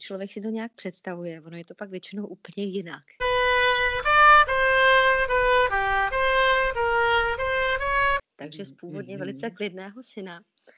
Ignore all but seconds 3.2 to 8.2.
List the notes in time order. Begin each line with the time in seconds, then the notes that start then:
3.20 B4
4.04 D5
4.47 C5
5.28 B4
5.70 G4
6.11 C5
6.75 A#4
7.38 C5
7.79 C#5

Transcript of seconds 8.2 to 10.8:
Takže z původně mhm. velice klidného syna